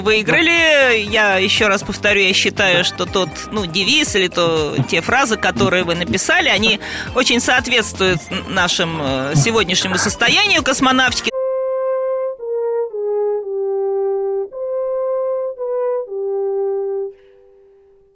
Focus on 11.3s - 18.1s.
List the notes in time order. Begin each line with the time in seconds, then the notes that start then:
11.30 C5
12.39 A#4
12.90 G#4
13.42 G4
14.51 C5
15.57 B4
16.07 G4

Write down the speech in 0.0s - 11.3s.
выиграли. Я еще раз повторю, я считаю, что тот, ну, девиз или то те фразы, которые вы написали, они очень соответствуют нашему э, сегодняшнему состоянию космонавтики,